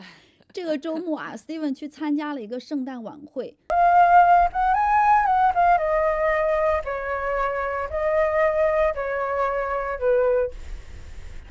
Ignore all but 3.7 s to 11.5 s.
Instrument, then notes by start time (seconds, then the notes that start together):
flute
3.70 F5
4.52 F#5
4.74 G#5
5.26 F#5
5.54 F5
5.77 D#5
6.84 C#5
7.89 D#5
8.94 C#5
9.98 B4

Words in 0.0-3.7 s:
这个周末啊，Steven 去参加了一个圣诞晚会。